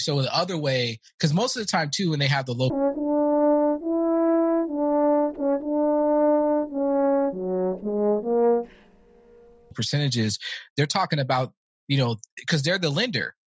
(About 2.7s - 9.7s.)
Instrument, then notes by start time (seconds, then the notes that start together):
horn
2.70 C#4
2.94 D4
3.80 E4
4.68 D4
5.37 C#4
5.60 D4
6.69 C#4
7.32 F#3
7.82 G#3
8.22 A#3